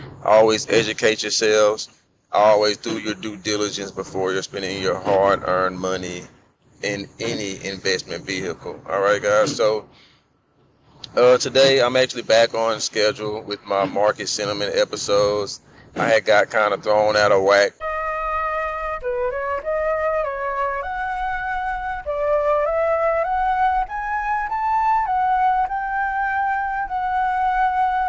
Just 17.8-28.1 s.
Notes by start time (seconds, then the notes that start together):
17.80 D#5
19.02 B4
19.30 C#5
19.63 D#5
20.24 C#5
20.82 F#5
22.05 D5
22.65 E5
23.24 F#5
23.88 G#5
24.49 A5
25.06 F#5
25.68 G5
26.88 F#5